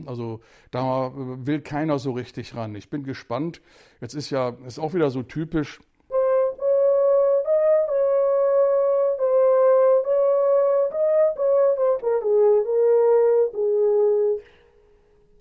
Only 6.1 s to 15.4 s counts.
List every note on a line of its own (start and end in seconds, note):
6.10 6.53 C5
6.58 7.45 C#5
7.45 7.88 D#5
7.88 9.18 C#5
9.18 10.04 C5
10.04 10.91 C#5
10.91 11.34 D#5
11.36 11.77 C#5
11.77 11.98 C5
12.02 12.21 A#4
12.21 12.65 G#4
12.65 13.52 A#4
13.53 14.40 G#4